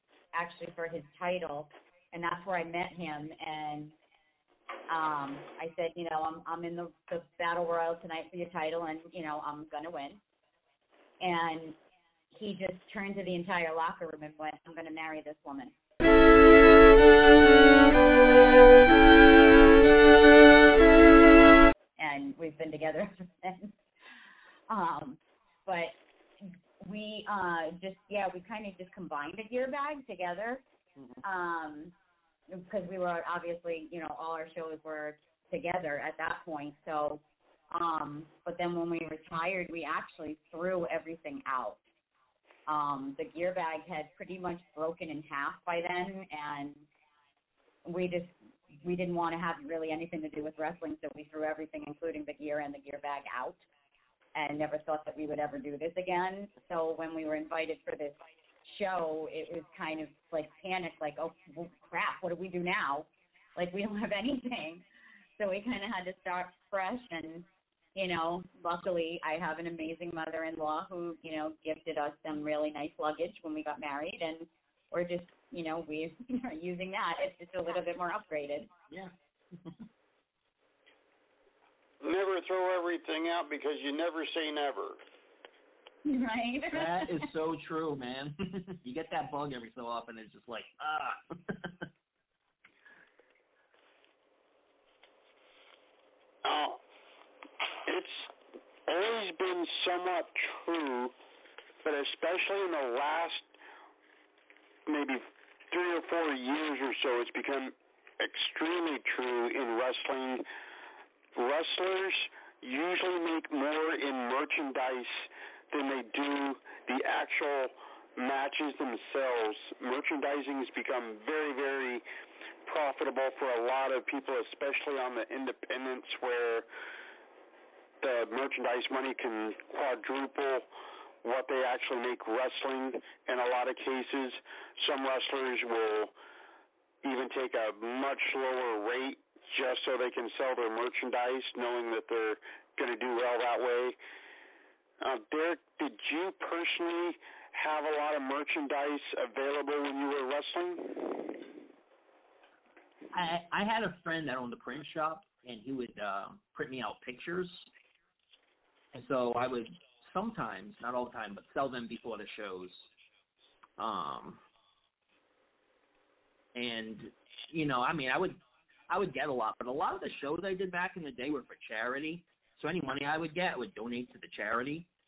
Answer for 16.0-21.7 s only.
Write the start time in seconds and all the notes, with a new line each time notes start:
16.00 C#4 E4 A4 E5
16.96 D4 F#5
17.44 C#4
17.92 B3 B4 G5
18.87 C#4 E4 A4
19.81 D4 F#5
20.77 C#4 E4 E5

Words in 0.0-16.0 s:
actually for his title, and that's where I met him. And um, I said, you know, I'm I'm in the, the battle royal tonight for your title, and you know, I'm gonna win. And he just turned to the entire locker room and went, "I'm gonna marry this woman,"